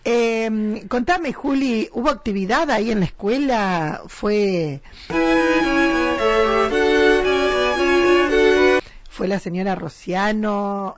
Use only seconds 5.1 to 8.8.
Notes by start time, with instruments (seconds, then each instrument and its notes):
5.10 cello E4, viola E4, violin B4 G#5
5.37 cello D#4
5.63 cello C#4, violin C#5
5.91 cello B3
6.17 cello A3, viola A4, violin E5
6.44 viola G4
6.68 cello D4, viola F#4, violin A4 F#5
7.23 cello C#4, violin D5 G#5
7.52 cello B3
7.75 cello C#4, viola F4, violin C#5
8.05 cello D4
8.28 viola F#4, violin A4 F#5
8.55 violin B4